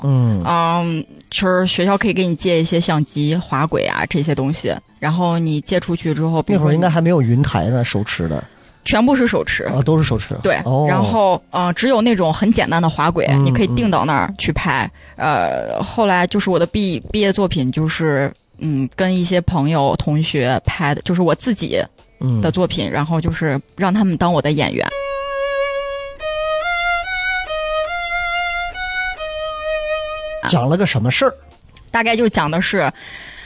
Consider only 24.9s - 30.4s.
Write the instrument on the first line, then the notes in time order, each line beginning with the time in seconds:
violin
24.90 C#5
26.20 D#5
26.62 F5
27.03 F#5
27.46 D#5
27.86 F5
28.74 F#5
29.17 D#5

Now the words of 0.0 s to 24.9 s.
嗯嗯，就是学校可以给你借一些相机、滑轨啊这些东西，然后你借出去之后，比那会儿如说应该还没有云台呢，手持的全部是手持。啊，都是手持。对，哦，然后呃，只有那种很简单的滑轨，嗯你可以定到那儿去拍。呃，后来就是我的毕毕业作品，就是嗯，跟一些朋友同学拍的，就是我自己嗯的作品，然后就是让他们当我的演员。